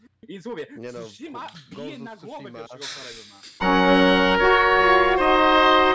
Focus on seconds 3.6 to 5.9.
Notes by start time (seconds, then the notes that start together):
3.60 F#3 C#4 A#4 F#5
4.38 F#4 C#5
4.81 F4
5.17 D#4 C5 D#5